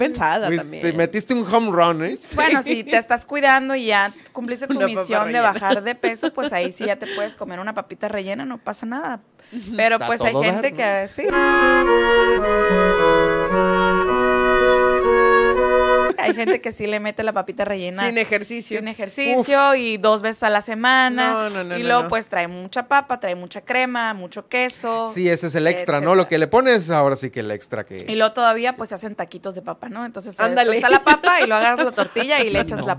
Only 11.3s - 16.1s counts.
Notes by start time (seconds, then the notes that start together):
11.30 C#4 F4 G#4 C#5
11.58 C4
11.85 A#3 A#4
12.16 F#4
12.35 G#3 G#4 D#5
12.43 B4
12.68 F#3
12.95 E3 C#5
13.49 F#3 F#4 A#4
14.05 B2 B4 D#5
14.58 B3
15.00 A#3 C#5
15.54 B3 B4 D#5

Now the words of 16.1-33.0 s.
hay gente que sí le mete la papita rellena. Sin ejercicio. Sin ejercicio y dos veces a la semana. No, no, no, y no, luego no. pues trae mucha papa, trae mucha crema, mucho queso. Sí, ese es el extra, ¿no? Lo que le pones, ahora sí que el extra que... Y luego todavía pues se hacen taquitos de papa, ¿no? Entonces Ándale. está la papa y lo hagas la tortilla y Sí, le echas no la